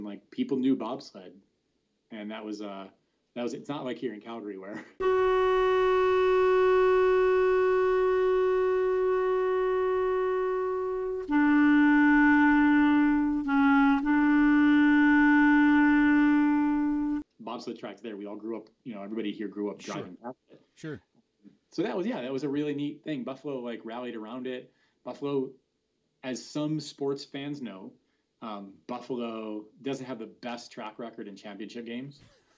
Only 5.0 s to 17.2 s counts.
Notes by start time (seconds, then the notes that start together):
5.00 F#4
11.28 D4
13.44 C#4
14.02 D4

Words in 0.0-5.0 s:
like people knew bobsled, and that was uh that was. It's not like here in Calgary where